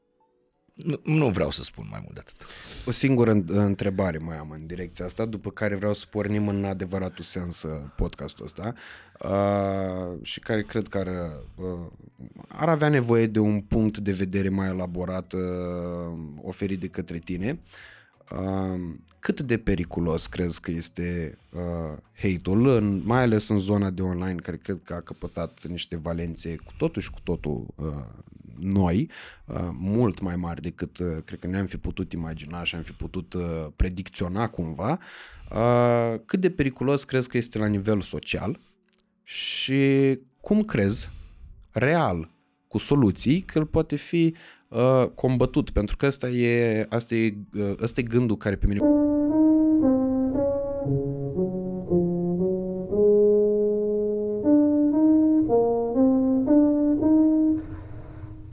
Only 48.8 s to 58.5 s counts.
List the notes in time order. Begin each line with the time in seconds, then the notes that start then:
48.80 D4
49.29 D#4
49.81 C4
50.34 C#4
50.85 C#3
51.35 F#3
51.89 F3
52.38 F#3
52.91 G#3
54.43 D4
54.92 D#4
55.48 A#3
55.94 C4
56.46 D4
57.01 D#4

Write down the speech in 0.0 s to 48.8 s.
nu, nu vreau să spun mai mult de atât. O singură întrebare mai am în direcția asta, după care vreau să pornim în adevăratul sens uh, podcastul ăsta uh, și care cred că ar, uh, ar avea nevoie de un punct de vedere mai elaborat uh, oferit de către tine. Uh, cât de periculos crezi că este uh, hate-ul, în, mai ales în zona de online, care cred că a căpătat niște valențe cu totul și cu totul uh, noi, uh, mult mai mari decât uh, cred că ne-am fi putut imagina și am fi putut uh, predicționa cumva. Uh, cât de periculos crezi că este la nivel social și cum crezi real cu soluții că el poate fi uh, combătut, pentru că asta e, asta, e, uh, asta e gândul care pe mine